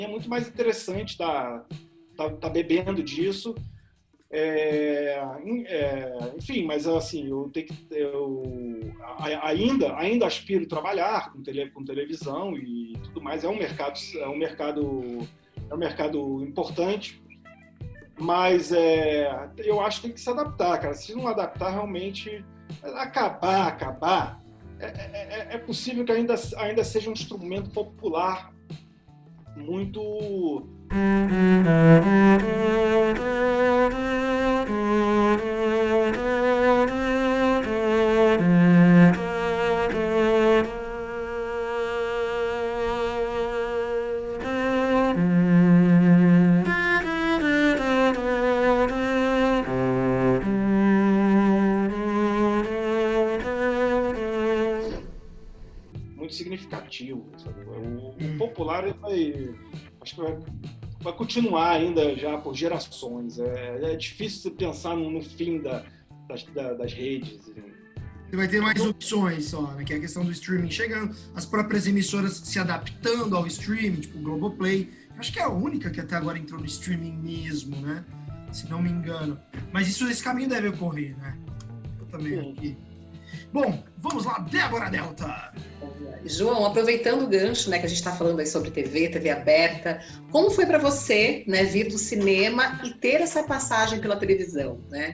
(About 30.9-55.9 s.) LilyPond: \new Staff \with { instrumentName = "cello" } { \time 4/4 \tempo 4 = 80 g8 fis8 e8 g8 a4 b4 | c'4 gis4 a4 b4 | c'4 a4 f4 ais4 | a4 ais2.~ |
ais2 c'4 f4~ | f4 f'8 e'8 d'8 c'8 b4 | c'4 c4 g2 | gis4 a4 b4 a4 | }